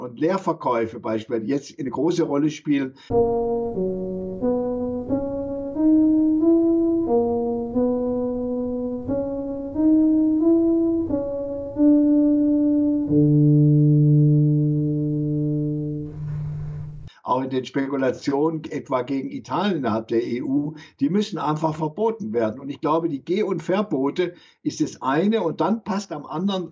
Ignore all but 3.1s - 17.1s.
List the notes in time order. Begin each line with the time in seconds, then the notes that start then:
3.10 A#3
3.74 F#3
4.41 B3
5.09 C#4
5.75 D#4
6.40 E4
7.07 A#3
7.74 B3
9.08 C#4
9.74 D#4
10.40 E4
11.09 C#4
11.75 D4
13.08 D3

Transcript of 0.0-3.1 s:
Und Leerverkäufe beispielsweise jetzt eine große Rolle spielen,